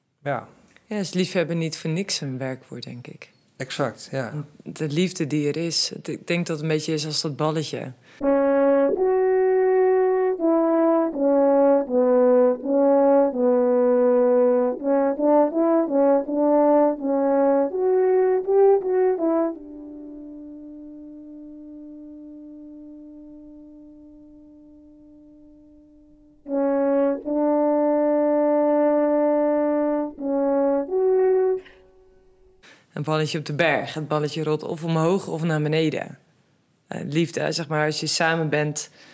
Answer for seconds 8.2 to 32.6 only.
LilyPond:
\new Staff \with { instrumentName = "horn" } { \time 4/4 \tempo 4 = 82 cis'4 fis'2 e'4 | cis'4 b4 cis'4 b4~ | b4 cis'8 d'8 e'8 cis'8 d'4 | cis'4 fis'4 g'8 fis'8 e'8 d'8~ |
d'1~ | d'1~ | d'4 cis'4 d'2~ | d'2 cis'4 fis'4 | }